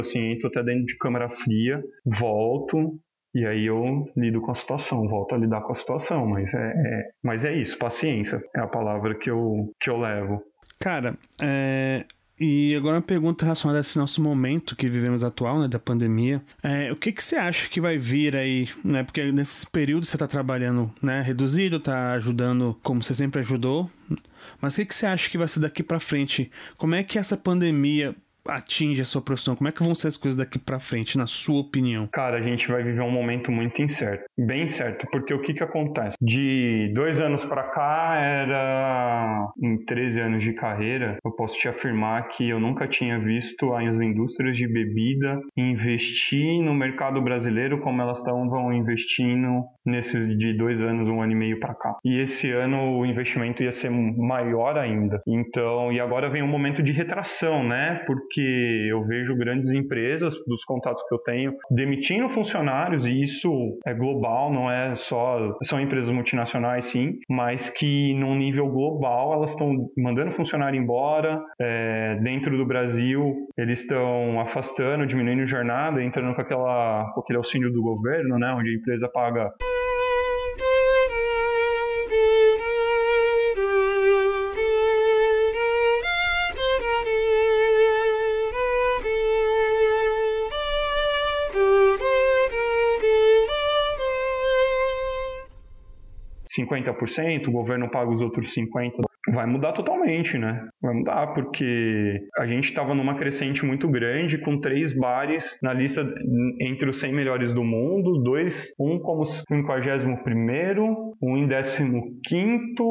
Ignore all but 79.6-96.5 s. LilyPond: \new Staff \with { instrumentName = "violin" } { \time 4/4 \tempo 4 = 121 b'2 c''4 ais'4~ | ais'4 a'4 ais'2 | g'2 a'2 | ais'4 f''4 c''8 ais'8 a'4~ |
a'2 b'4 a'4~ | a'2 d''2 | g'4 c''4 ais'4 a'4 | d''4 c''2. | }